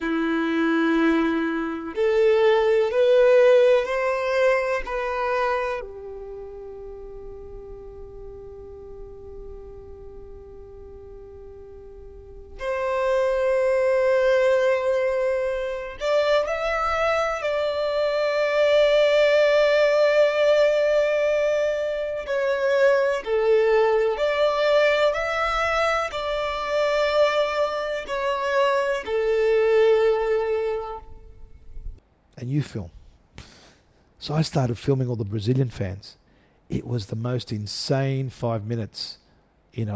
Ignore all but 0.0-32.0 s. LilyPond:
\new Staff \with { instrumentName = "violin" } { \time 4/4 \tempo 4 = 62 e'2 a'4 b'4 | c''4 b'4 g'2~ | g'1~ | g'4 c''2.~ |
c''8 d''8 e''4 d''2~ | d''2. cis''4 | a'4 d''4 e''4 d''4~ | d''4 cis''4 a'2 | }